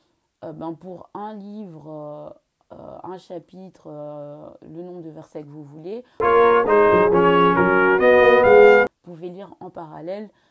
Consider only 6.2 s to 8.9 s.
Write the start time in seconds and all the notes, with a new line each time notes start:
6.20 A#3 F4 A#4 C#5
6.66 G#3 D#4 G#4 C5
6.91 F#3
7.11 F3 C#4 C#5
7.55 F#3 F#4 A#4
7.98 B3 D#5
8.20 A#3
8.43 G#3 G#4 F5